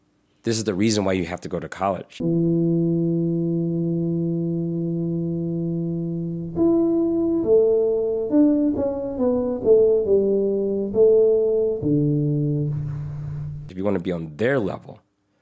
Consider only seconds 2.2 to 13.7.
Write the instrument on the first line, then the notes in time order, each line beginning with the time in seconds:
tuba
2.20 E3
6.56 E4
7.43 A3
8.30 D4
8.76 C#4
9.18 B3
9.63 A3
10.05 G3
10.93 A3
11.82 D3